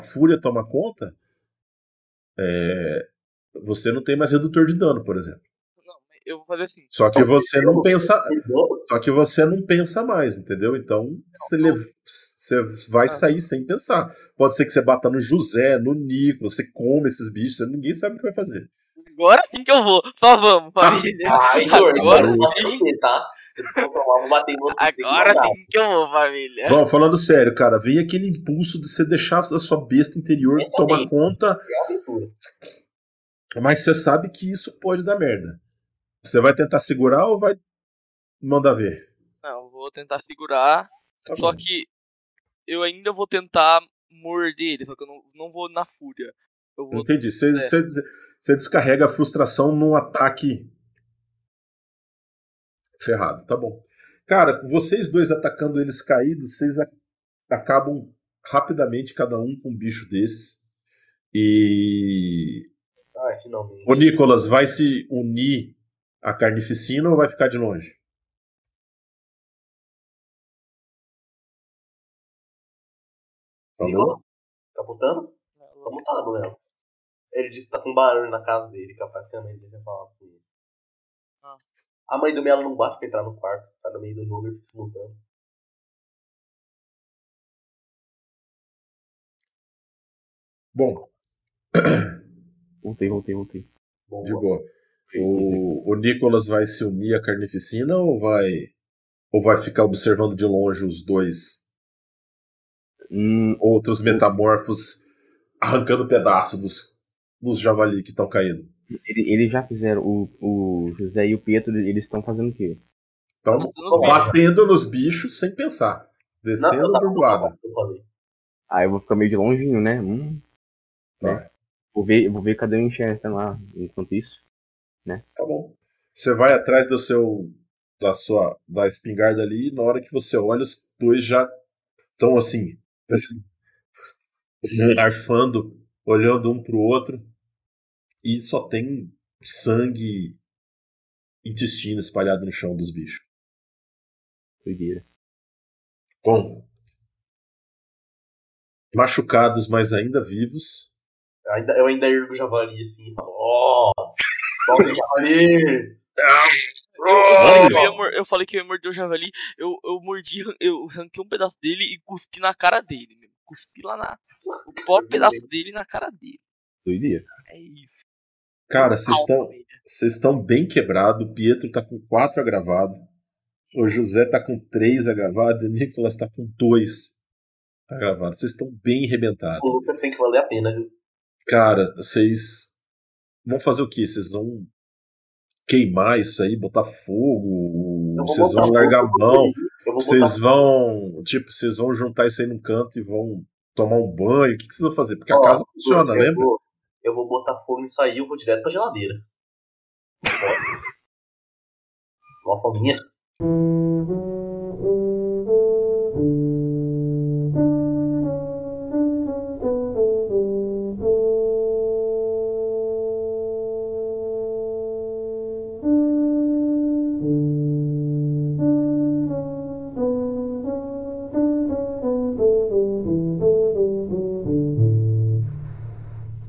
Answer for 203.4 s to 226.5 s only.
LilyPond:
\new Staff \with { instrumentName = "tuba" } { \time 4/4 \tempo 4 = 87 e4 fis4 g4 a4 | d2 d'4 cis'4 | d'8 cis'8 b8 a8 g4 a4~ | a1~ |
a2 d'2 | d2 d'4 cis'4 | b4 cis'4 d'8 cis'8 b8 a8 | g8 e8 a8 g8 fis8 d8 a,4 | }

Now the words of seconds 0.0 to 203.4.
fúria tomar conta, é, você não tem mais redutor de dano, por exemplo. Eu vou fazer assim. Só que você não pensa. Só que você não pensa mais, entendeu? Então você, lev- você vai Ah. sair sem pensar. Pode ser que você bata no José, no Nico, você come esses bichos, ninguém sabe o que vai fazer. Agora sim que eu vou. Só vamos, família. Ai, Jorge, Agora sim. você, tá? Agora sim que eu vou, família. Bom, falando sério, cara, vem aquele impulso de você deixar a sua besta interior tomar conta, mas você sabe que isso pode dar merda. Você vai tentar segurar ou vai mandar ver? Não, eu vou tentar segurar. Tá só bom. que eu ainda vou tentar morder ele, só que eu não, não vou na fúria. Eu vou. Entendi. Você, É. você, você descarrega a frustração num ataque ferrado, tá bom. Cara, vocês dois atacando eles caídos, vocês acabam rapidamente, cada um com um bicho desses. E Ai, finalmente. o Nicolas vai se unir à carnificina ou vai ficar de longe? Falou? Nicolas? Capotando? Vamos tá, Léo. Ele disse que tá com barulho na casa dele, capaz que a mãe dele vai falar com ele. Ah. A mãe do Melo não bate pra entrar no quarto, tá no meio do jogo e fica se mudando. Bom, Voltei, voltei, voltei. Boa. de boa. O, o Nicolas vai se unir à carnificina ou vai ou vai ficar observando de longe os dois Hum, outros metamorfos arrancando pedaço dos, dos javali que estão caindo? ele- eles já fizeram. O, o José e o Pietro, eles estão fazendo o quê? Estão batendo nos bichos sem pensar, descendo a bordoada. Ah, eu vou ficar meio de longinho, né? Hum, Tá, vou ver, vou ver cadê o enxerga lá enquanto isso. Tá bom. Você vai atrás do seu da sua da espingarda ali e na hora que você olha os dois já estão assim arfando, olhando um pro outro e só tem sangue e intestino espalhado no chão dos bichos. Doideira. Bom, machucados, mas ainda vivos. Eu ainda, eu ainda ergo o javali assim e falo, ó, solta o javali! Eu falei, que eu, ia mor- eu falei que eu ia morder o javali, eu, eu mordi, eu ranquei um pedaço dele e cuspi na cara dele, meu. Cuspi lá na. O próprio pedaço dele na cara dele. Doideira. É isso. Cara, vocês estão vocês estão bem quebrados. O Pietro tá com 4 agravado. O José tá com 3 agravado. E o Nicolas tá com 2 agravados. Vocês estão bem arrebentados. O Lucas tem que valer a pena, viu? Cara, vocês vão fazer o quê? Vocês vão queimar isso aí, botar fogo? Eu vou Vocês botar vão largar a fogo, mão? Eu vou Vocês vão, tipo, vocês vão juntar isso aí num canto e vão tomar um banho? O que, que vocês vão fazer? Porque a Ó, casa funciona, eu lembra? Vou, eu vou botar fogo nisso aí, eu vou direto pra geladeira. Uma fominha.